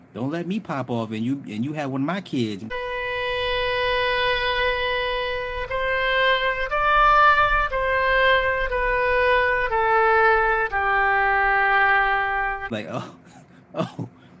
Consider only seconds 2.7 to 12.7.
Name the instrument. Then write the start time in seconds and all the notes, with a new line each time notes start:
oboe
2.70 B4
5.69 C5
6.70 D5
7.70 C5
8.70 B4
9.70 A4
10.70 G4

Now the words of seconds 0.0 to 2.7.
don't let me pop off and you and you have one of my kids be